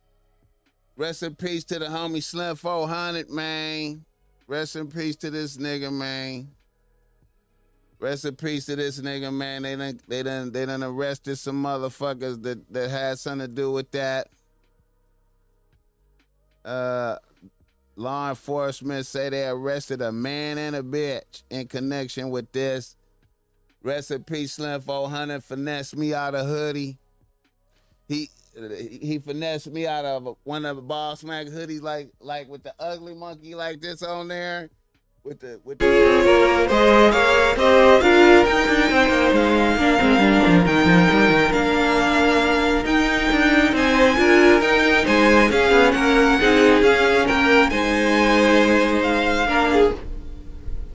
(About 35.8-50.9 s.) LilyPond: <<
  \new Staff \with { instrumentName = "violin" } { \time 4/4 \tempo 4 = 136 cis''2 dis''4 f''4 | dis''4 f''4 g''2 | f''2. g''4~ | g''4 f''2. |
g''2 gis''2 | g''4 gis''4 f''4 fis''4~ | fis''4 f''4 g''4 gis''4~ | gis''2 f''2 | }
  \new Staff \with { instrumentName = "violin" } { \time 4/4 gis'4 ais'4 c''4 cis''4 | c''4 ais'2 c''4~ | c''4 ais'2.~ | ais'1~ |
ais'2 c''4 ais'4~ | ais'4 c''4 gis'4 ais'4 | gis'2 ais'4 c''4~ | c''2. ais'8 gis'8 | }
  \new Staff \with { instrumentName = "viola" } { \time 4/4 f'2 gis'2 | g'4 f'4 dis'2~ | dis'4 d'8 c'8 d'4 dis'4~ | dis'4 d'2. |
dis'2. f'4 | dis'2 cis'2 | dis'4 cis'2 dis'4~ | dis'2. d'4 | }
  \new Staff \with { instrumentName = "cello" } { \time 4/4 cis'8 c'8 ais4 gis4 ais4 | c'4 d'4 dis'8 d'8 c'8 ais8 | gis4 ais8 gis8 g8 f8 dis8 f8 | g8 dis8 ais2. |
dis'4 d'4 c'4 d'4 | dis'4 gis4 cis'8 b8 ais4 | c'4 cis'4 ais4 gis4~ | gis2. ais4 | }
>>